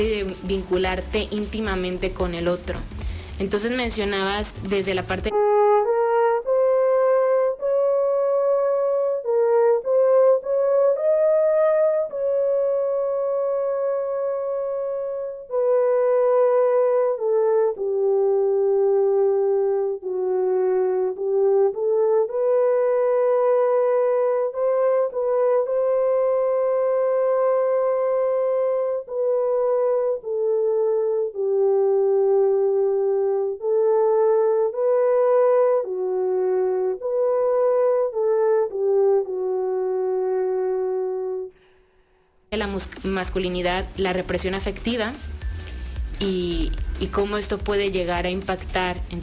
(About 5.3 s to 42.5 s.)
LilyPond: \new Staff \with { instrumentName = "horn" } { \time 4/4 \tempo 4 = 53 gis'8 ais'8 c''4 cis''4. ais'8 | c''8 cis''8 dis''4 cis''2~ | cis''4 b'4. a'8 g'4~ | g'4 fis'4 g'8 a'8 b'4~ |
b'4 c''8 b'8 c''2~ | c''4 b'4 a'4 g'4~ | g'4 a'4 b'4 fis'4 | b'4 a'8 g'8 fis'2 | }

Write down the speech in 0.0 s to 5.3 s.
y de vincularte íntimamente con el otro. Entonces mencionabas desde la parte